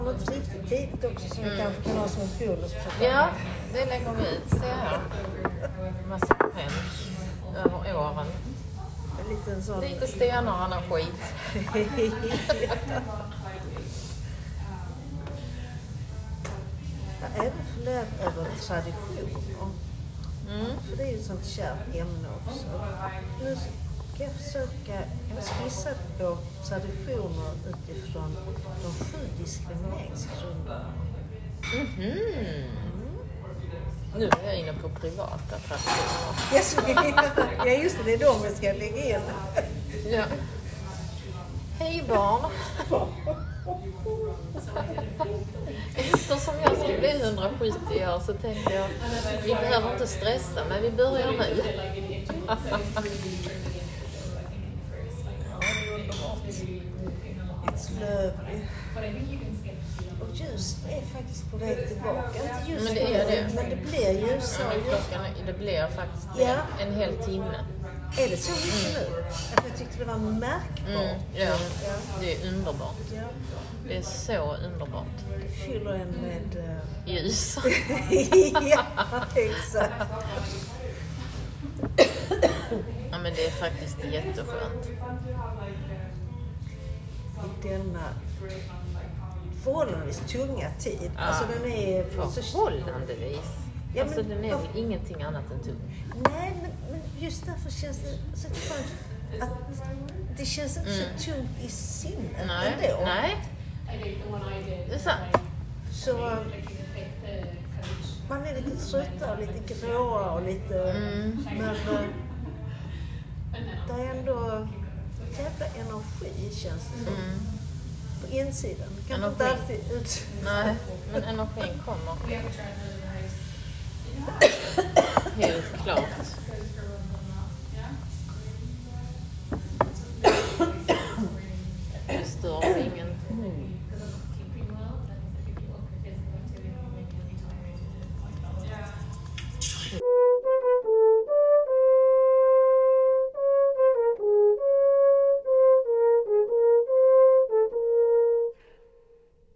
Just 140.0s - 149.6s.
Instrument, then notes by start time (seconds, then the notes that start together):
horn
140.00 B4
140.43 C5
140.61 B4
140.84 A4
141.27 D5
141.66 C5
143.34 C#5
143.75 C5
143.95 A#4
144.18 G#4
144.57 C#5
145.44 C5
145.84 A#4
146.26 G#4
146.48 A#4
146.86 C5
147.49 A4
147.72 A#4